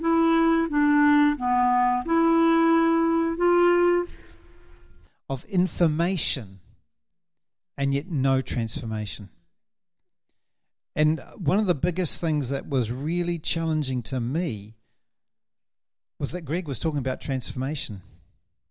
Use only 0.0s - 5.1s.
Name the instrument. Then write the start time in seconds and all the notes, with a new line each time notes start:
clarinet
0.00 E4
0.68 D4
1.36 B3
2.05 E4
3.37 F4